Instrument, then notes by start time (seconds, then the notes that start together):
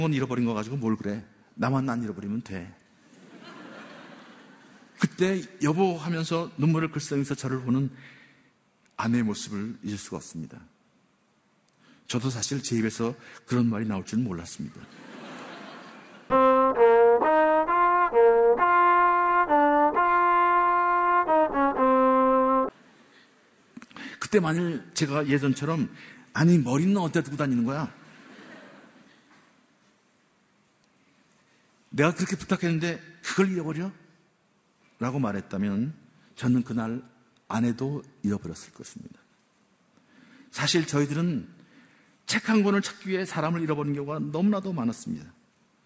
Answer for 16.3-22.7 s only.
trombone
16.30 C4
16.75 A#3
17.23 D#4
17.67 F4
18.11 A#3
18.59 F4
19.48 D4
19.95 F4
21.26 D#4
21.52 C#4
21.77 C4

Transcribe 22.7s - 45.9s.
그때 만일 제가 예전처럼 아니 머리는 어디다 두고 다니는 거야? 내가 그렇게 부탁했는데 그걸 잃어버려? 라고 말했다면 저는 그날 아내도 잃어버렸을 것입니다. 사실 저희들은 책한 권을 찾기 위해 사람을 잃어버린 경우가 너무나도 많았습니다.